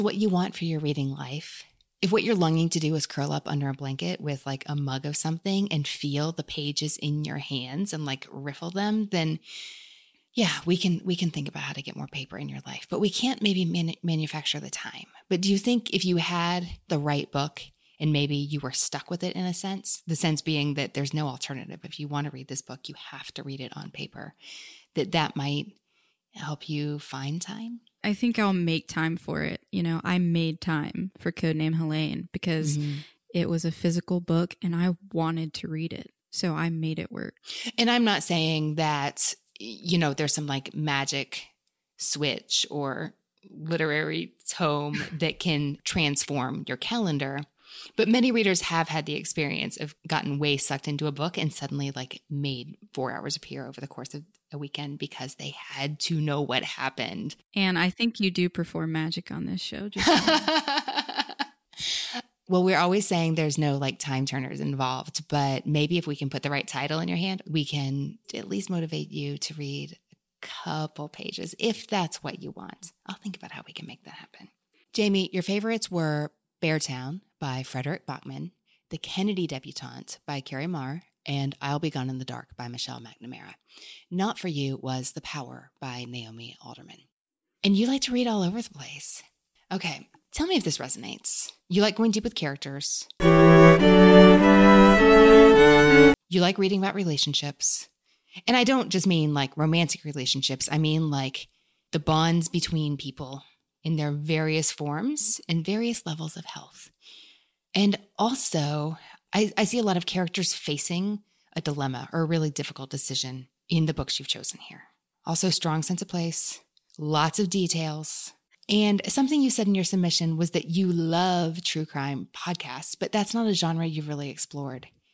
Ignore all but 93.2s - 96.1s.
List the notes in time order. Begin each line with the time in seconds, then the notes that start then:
93.20 E3 E4 G4 C#5
93.78 F#3 D4 A4 D5
94.39 G3 B4 E5
94.96 A3 C#4 A4
95.54 D3 D4 F#5
95.87 C#4